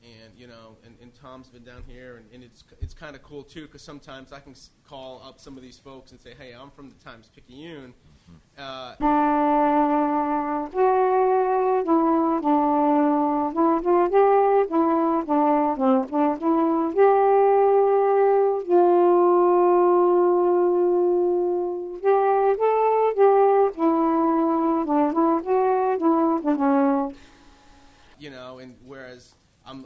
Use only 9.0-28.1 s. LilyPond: \new Staff \with { instrumentName = "saxophone" } { \time 4/4 \tempo 4 = 106 d'2. fis'4~ | fis'4 e'4 d'2 | e'8 f'8 g'4 e'4 d'4 | c'8 d'8 e'4 g'2~ |
g'4 f'2.~ | f'2. g'4 | a'4 g'4 e'2 | d'8 e'8 fis'4 e'8. d'16 cis'4 | }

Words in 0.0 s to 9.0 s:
and you know, and, and Tom's been down here, and, and it's it's kind of cool too, because sometimes I can call up some of these folks and say, hey, I'm from the Times Picayune, uh,